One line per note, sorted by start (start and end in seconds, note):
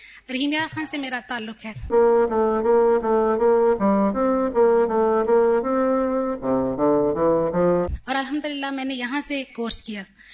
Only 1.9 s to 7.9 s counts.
1.90 2.28 A#3
2.28 2.62 A3
2.62 3.00 A#3
3.01 3.38 A3
3.38 3.75 A#3
3.79 4.13 G3
4.13 4.50 C4
4.54 4.87 A#3
4.87 5.25 A3
5.26 5.62 A#3
5.62 6.37 C4
6.41 6.76 C3
6.76 7.13 D3
7.14 7.51 E3
7.52 7.88 F3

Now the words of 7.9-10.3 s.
اور الحمد میں نے یہاں سے کورس کیا۔